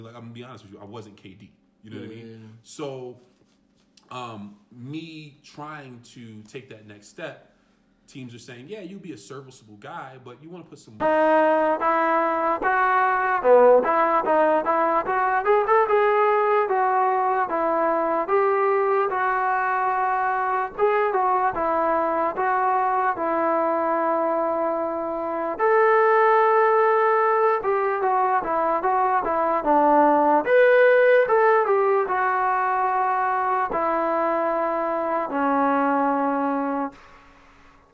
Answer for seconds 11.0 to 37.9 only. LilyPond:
\new Staff \with { instrumentName = "trombone" } { \time 4/4 \tempo 4 = 74 dis'4 e'4 fis'4 b8 e'8 | dis'8 e'8 fis'8 gis'16 a'16 gis'4 fis'4 | e'4 g'4 fis'2 | gis'8 fis'8 e'4 fis'4 e'4~ |
e'2 a'2~ | a'8 g'8 fis'8 e'8 fis'8 e'8 d'4 | b'4 a'8 g'8 fis'2 | e'2 cis'2 | }